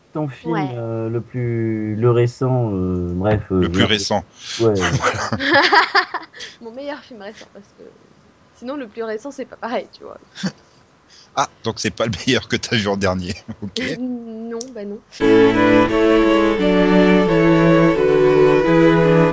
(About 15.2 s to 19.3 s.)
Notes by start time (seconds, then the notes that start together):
15.20 A2 C#4 E4 A4
15.53 D4 B4
15.87 A3 E4 A4 C#5
16.23 G#3
16.58 F#3 D4 D5
17.26 E3 E4 C#5
17.95 D3 F#4 B4
18.63 E3 E4 G#4
19.03 D4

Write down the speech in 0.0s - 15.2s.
ton film Ouais. euh, le plus le récent, euh, bref. euh, Le plus récent. Ouais. Mon meilleur film récent, parce que sinon le plus récent c'est pas pareil, tu vois. Ah, donc c'est pas le meilleur que t'as vu en dernier. ok. Non, bah non.